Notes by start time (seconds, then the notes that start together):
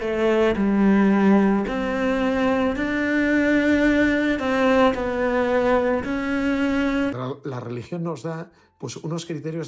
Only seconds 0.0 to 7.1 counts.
0.00 A3
0.56 G3
1.67 C4
2.76 D4
4.39 C4
4.94 B3
6.03 C#4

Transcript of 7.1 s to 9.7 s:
la religión nos da pues unos criterios